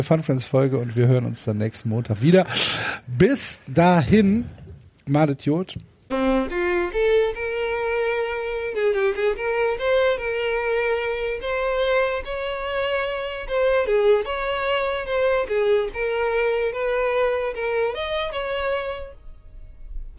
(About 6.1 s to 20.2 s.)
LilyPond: \new Staff \with { instrumentName = "violin" } { \time 4/4 \tempo 4 = 147 c'4 f'4 a'4 ais'4~ | ais'2~ ais'8 gis'8 g'8 gis'8 | ais'4 c''4 ais'2~ | ais'4 c''2 cis''4~ |
cis''2 c''4 gis'4 | cis''2 c''4 gis'4 | ais'2 b'2 | ais'4 dis''4 cis''2 | }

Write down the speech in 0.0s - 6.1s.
Fun Friends Folge und wir hören uns dann nächsten Montag wieder. Bis dahin, Madet Jod.